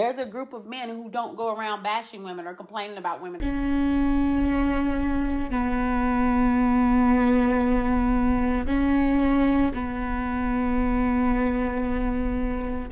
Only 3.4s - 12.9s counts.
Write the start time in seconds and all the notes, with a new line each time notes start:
3.40 C#4
5.50 B3
8.66 C#4
9.73 B3